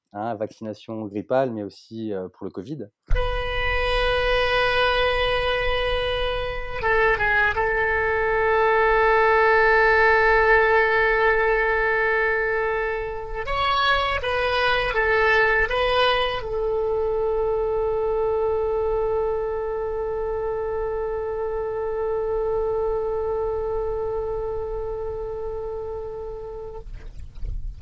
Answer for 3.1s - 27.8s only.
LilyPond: \new Staff \with { instrumentName = "oboe" } { \time 4/4 \tempo 4 = 81 b'1~ | b'4 a'8 gis'8 a'2~ | a'1~ | a'2 cis''4 b'4 |
a'4 b'4 a'2~ | a'1~ | a'1~ | a'1 | }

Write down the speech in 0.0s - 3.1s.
Hein, vaccination grippale, mais aussi pour le Covid,